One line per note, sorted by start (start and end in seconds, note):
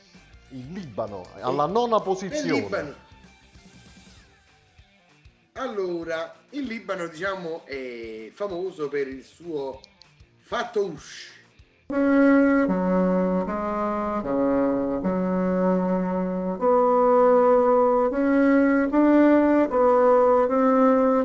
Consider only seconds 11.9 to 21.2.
11.90 12.68 C#4
12.68 13.45 F#3
13.46 14.22 G#3
14.22 15.00 C#3
15.03 16.58 F#3
16.58 18.10 B3
18.10 18.88 C#4
18.91 19.69 D4
19.70 20.48 B3
20.48 21.25 C4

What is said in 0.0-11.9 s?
Il Libano, alla nona posizione. Il Libano. Allora, il Libano diciamo è famoso per il suo fatoush,